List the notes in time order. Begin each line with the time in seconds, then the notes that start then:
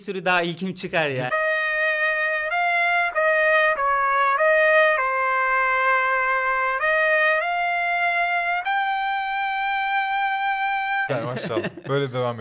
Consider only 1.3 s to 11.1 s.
1.30 D#5
2.50 F5
3.14 D#5
3.76 C#5
4.37 D#5
4.97 C5
6.79 D#5
7.40 F5
8.64 G5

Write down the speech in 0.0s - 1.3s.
sürü daha ilkim çıkar yani.